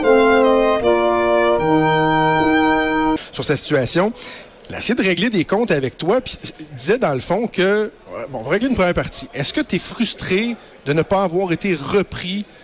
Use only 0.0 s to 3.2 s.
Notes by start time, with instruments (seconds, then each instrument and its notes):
0.00 tuba A3, saxophone C4 C5, violin F5
0.42 violin D#5
0.79 tuba A#3, saxophone F4 A#4, violin D5
1.58 tuba D#3, saxophone D#4, violin G5
2.40 tuba D#4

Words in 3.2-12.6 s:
sur sa situation. Elle a essayé de régler des comptes avec toi, puis disait dans le fond que, bon, on va régler une première partie. Est-ce que tu es frustré de ne pas avoir été repris